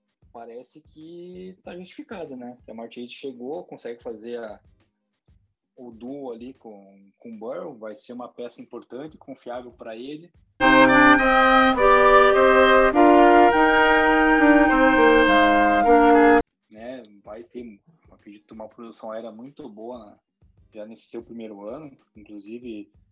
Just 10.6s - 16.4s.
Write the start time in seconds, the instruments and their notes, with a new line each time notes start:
10.60 bassoon C3, clarinet D#4, oboe C5, flute G5
10.87 clarinet D4, oboe D5
11.18 clarinet C4, bassoon C4, oboe D#5
11.74 bassoon B3, clarinet G4, oboe D5, flute D5
12.33 bassoon C4, oboe C5, flute D#5
12.92 bassoon D4, clarinet F4, oboe A#4, flute F5
13.51 clarinet D#4, bassoon D#4, flute G5
14.39 bassoon D4
14.68 bassoon C4, oboe C5
14.96 bassoon A#3
15.26 bassoon G#3, flute F5
15.83 bassoon A#3, clarinet D4, oboe A#4
16.13 oboe G#4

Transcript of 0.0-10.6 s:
parece que tá justificado, né? A Martins chegou, consegue fazer a, o duo ali com, com o Burrow, vai ser uma peça importante, confiável para ele,